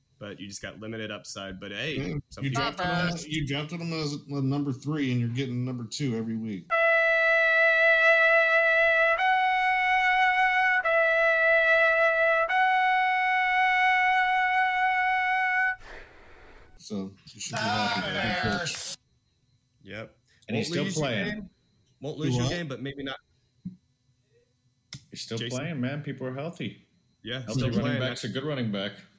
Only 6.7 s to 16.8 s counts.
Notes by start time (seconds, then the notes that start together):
6.70 E5
9.18 F#5
10.83 E5
12.48 F#5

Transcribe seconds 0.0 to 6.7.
But you just got limited upside. But hey, Yeah, some you people- drafted him. as- You drafted him as a number three, and you're getting number two every week.